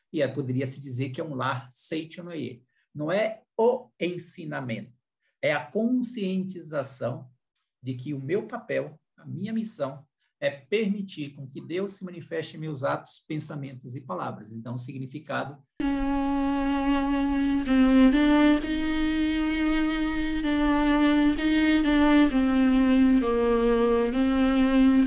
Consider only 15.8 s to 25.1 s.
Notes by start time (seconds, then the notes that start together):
15.80 C#4
17.66 C4
18.12 D4
18.63 D#4
20.43 D4
21.38 D#4
21.83 D4
22.30 C4
23.21 A#3
24.13 C4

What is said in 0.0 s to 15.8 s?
E aí poderia se dizer que é um lar Seichonoye. Não é o ensinamento é a conscientização de que o meu papel, a minha missão, é permitir com que Deus se manifeste em meus atos, pensamentos e palavras. Então, o significado,